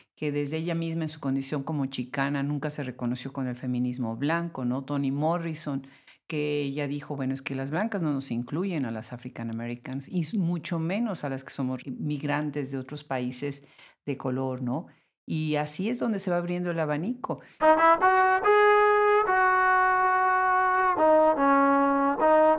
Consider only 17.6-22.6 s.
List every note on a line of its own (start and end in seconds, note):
17.61 17.77 D#4
17.77 17.98 E4
18.01 18.42 F#4
18.43 19.25 G#4
19.26 20.97 F#4
20.97 21.36 D#4
21.36 22.18 C#4
22.20 22.58 D#4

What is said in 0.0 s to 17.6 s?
que desde ella misma en su condición como chicana nunca se reconoció con el feminismo blanco, ¿no? Toni Morrison, que ella dijo, bueno, es que las blancas no nos incluyen a las African Americans y mucho menos a las que somos migrantes de otros países de color, ¿no? Y así es donde se va abriendo el abanico.